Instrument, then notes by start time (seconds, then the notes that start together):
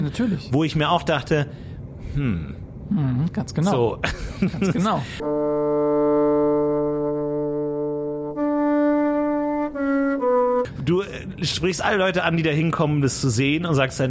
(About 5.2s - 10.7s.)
bassoon
5.20 D3
8.34 D4
9.73 C#4
10.18 B3